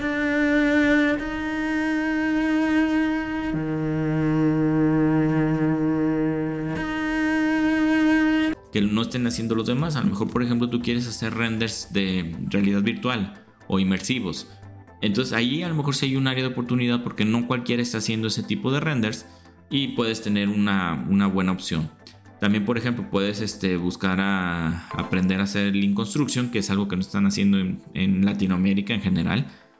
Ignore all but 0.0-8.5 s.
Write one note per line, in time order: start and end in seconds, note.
0.00 1.18 D4
1.18 3.53 D#4
3.53 6.75 D#3
6.75 8.52 D#4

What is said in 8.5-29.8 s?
que no estén haciendo los demás. A lo mejor, por ejemplo, tú quieres hacer renders de realidad virtual o inmersivos. Entonces ahí a lo mejor sí hay un área de oportunidad porque no cualquiera está haciendo ese tipo de renders y puedes tener una, una buena opción. También, por ejemplo, puedes este, buscar aprender a hacer Link Construction, que es algo que no están haciendo en, Latinoamérica en general,